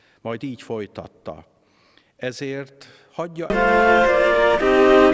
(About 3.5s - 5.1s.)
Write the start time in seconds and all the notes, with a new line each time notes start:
3.50 A3 F4 C5 F5
4.05 A#3 D5
4.35 A#4
4.58 C4 D#4 G4 D#5